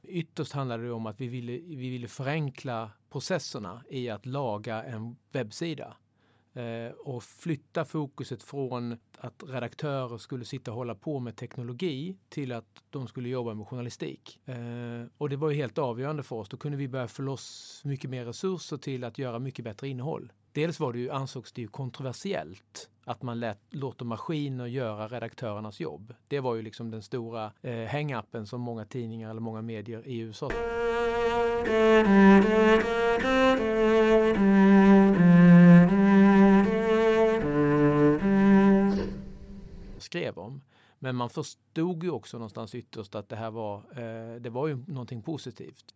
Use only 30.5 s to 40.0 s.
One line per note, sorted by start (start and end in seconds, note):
30.50 31.65 A#3
31.66 32.05 A3
32.05 32.42 G3
32.42 32.80 A3
32.81 33.19 A#3
33.22 33.57 C4
33.57 34.34 A3
34.36 35.13 G3
35.16 35.87 F3
35.87 36.64 G3
36.64 37.41 A3
37.42 38.19 D3
38.20 38.97 G3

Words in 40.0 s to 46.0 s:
skrev om. Men man förstod ju också någonstans ytterst att det här var, eh, det var ju någonting positivt.